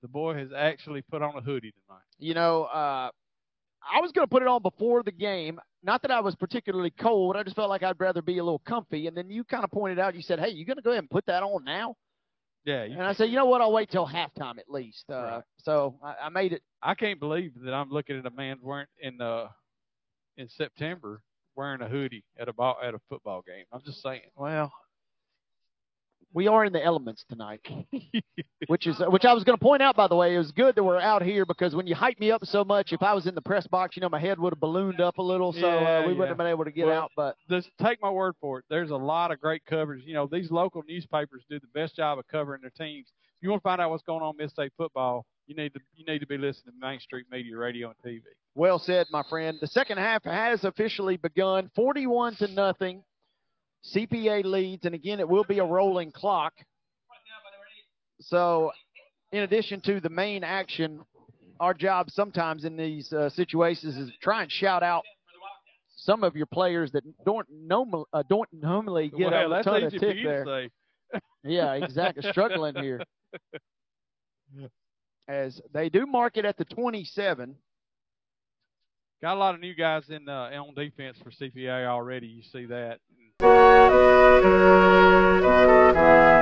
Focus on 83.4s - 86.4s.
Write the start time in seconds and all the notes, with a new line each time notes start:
83.40 A#3 F#4 C#5 F#5
83.88 B3 B4 D#5
84.40 F#3 A#4 C#5
85.41 B2 B4 D#5
85.67 A4
85.93 E3 B3 G#4 E5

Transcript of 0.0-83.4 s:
The boy has actually put on a hoodie tonight. You know, uh, I was going to put it on before the game. Not that I was particularly cold. I just felt like I'd rather be a little comfy. And then you kind of pointed out, you said, hey, you're going to go ahead and put that on now? Yeah, And I said, you know what? I'll wait till halftime at least. Uh, Right. So I, I made it. I can't believe that I'm looking at a man wearing in uh in September wearing a hoodie at a ball at a football game. I'm just saying. Well, we are in the elements tonight, which is which I was going to point out. By the way, it was good that we're out here because when you hype me up so much, if I was in the press box, you know, my head would have ballooned up a little, so Yeah, uh, we yeah. wouldn't have been able to get Well, out. But Just take my word for it. There's a lot of great coverage. You know, these local newspapers do the best job of covering their teams. If you want to find out what's going on in Mid-State football, you need to you need to be listening to Main Street Media Radio and TV. Well said, my friend. The second half has officially begun. 41 to nothing. CPA leads, and again, it will be a rolling clock. So, in addition to the main action, our job sometimes in these uh, situations is to try and shout out some of your players that don't normal, uh, don't normally get well, a ton of tick you there. Yeah, exactly. Struggling here. As they do mark it at the 27. Got a lot of new guys in uh, on defense for CPA already. You see that.